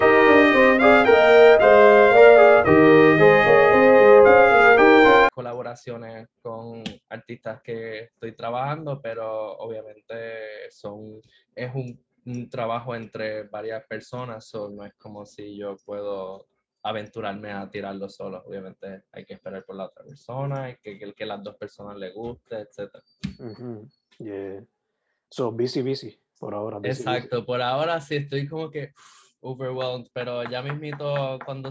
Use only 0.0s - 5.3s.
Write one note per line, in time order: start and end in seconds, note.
0.00 0.26 D#4
0.00 0.77 G4
0.00 0.49 A#4
0.00 0.78 D#5
0.26 0.53 D4
0.53 1.06 C4
0.53 0.80 C5
0.78 1.05 G#4
0.78 1.07 D5
0.78 1.04 F5
1.04 1.60 A#3
1.04 1.58 A#4
1.04 2.12 D#5
1.04 1.57 G5
1.59 2.10 G#3
1.59 2.14 C5
1.59 2.64 F5
2.10 2.63 A#3
2.10 2.37 A#4
2.10 2.64 D5
2.37 2.63 G#4
2.64 3.18 D#3
2.64 3.18 G4
2.64 3.17 A#4
2.64 4.23 D#5
3.18 3.45 G#3
3.18 4.76 G#4
3.18 3.45 C5
3.45 3.72 A#3
3.45 3.70 C#5
3.70 3.98 C4
3.70 4.50 C5
3.98 4.25 G#3
4.24 4.51 C#4
4.24 4.77 F5
4.50 4.78 A#3
4.50 5.29 A#4
4.76 5.04 D#4
4.76 5.03 G4
4.76 5.29 G5
5.04 5.29 C#4
5.04 5.29 F4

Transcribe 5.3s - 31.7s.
colaboraciones con artistas que estoy trabajando, pero obviamente son, es un, un trabajo entre varias personas, no es como si yo puedo aventurarme a tirarlo solo. Obviamente hay que esperar por la otra persona, hay que que, que las dos personas le guste, etc. Ujú, Yeah. So, busy, busy, por ahora. busy, busy. Exacto, por ahora sí estoy como que overwhelmed, pero ya mismito cuando